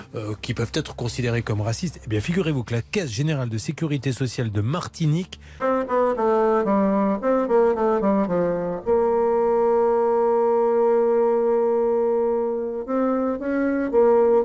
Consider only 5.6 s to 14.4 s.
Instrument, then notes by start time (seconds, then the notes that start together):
bassoon
5.60 C4
5.88 B3
6.16 A3
6.64 G3
7.21 C4
7.47 A#3
7.75 A3
8.00 G3
8.27 F3
8.85 A#3
12.85 C4
13.39 C#4
13.91 A#3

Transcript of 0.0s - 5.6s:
euh, qui peuvent être considérées comme racistes. Eh bien, figurez-vous que la Caisse générale de sécurité sociale de Martinique